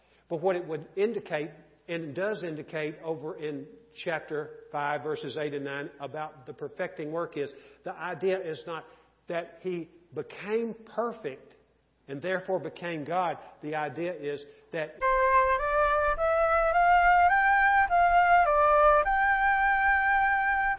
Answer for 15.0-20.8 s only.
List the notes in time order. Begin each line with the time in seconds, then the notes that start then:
15.00 C5
15.58 D5
16.17 E5
16.73 F5
17.29 G5
17.89 F5
18.45 D5
19.04 G5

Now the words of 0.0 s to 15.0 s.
But what it would indicate, and does indicate over in chapter 5, verses 8 and 9, about the perfecting work is the idea is not that He became perfect and therefore became God. The idea is that